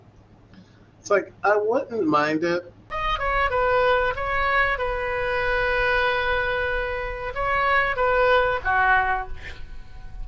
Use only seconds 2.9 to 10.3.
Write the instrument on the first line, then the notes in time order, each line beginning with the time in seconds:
oboe
2.90 D#5
3.19 C#5
3.50 B4
4.15 C#5
4.78 B4
7.34 C#5
7.96 B4
8.64 F#4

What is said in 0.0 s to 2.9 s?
It's like I wouldn't mind it